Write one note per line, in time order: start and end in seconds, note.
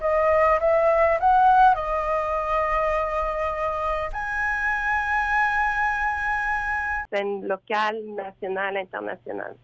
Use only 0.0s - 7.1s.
0.00 0.59 D#5
0.60 1.18 E5
1.20 1.75 F#5
1.75 4.10 D#5
4.12 7.05 G#5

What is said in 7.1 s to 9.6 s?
scène locale, nationale, internationale.